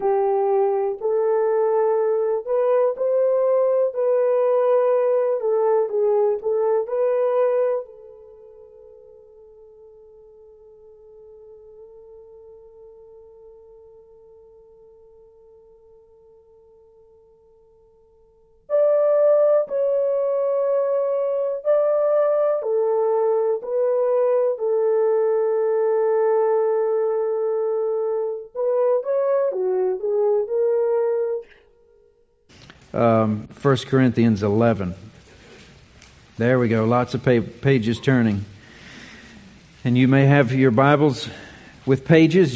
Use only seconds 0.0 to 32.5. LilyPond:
\new Staff \with { instrumentName = "horn" } { \time 4/4 \tempo 4 = 61 g'4 a'4. b'8 c''4 | b'4. a'8 gis'8 a'8 b'4 | a'1~ | a'1~ |
a'2. d''4 | cis''2 d''4 a'4 | b'4 a'2.~ | a'4 b'8 cis''8 fis'8 gis'8 ais'4 | }